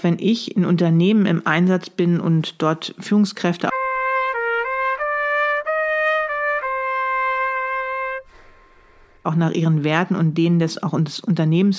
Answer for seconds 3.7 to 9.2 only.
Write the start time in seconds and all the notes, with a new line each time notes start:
3.70 C5
4.33 A#4
4.64 C5
4.98 D5
5.65 D#5
6.28 D5
6.61 C5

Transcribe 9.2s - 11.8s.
auch nach ihren Werten und denen des auch des Unternehmens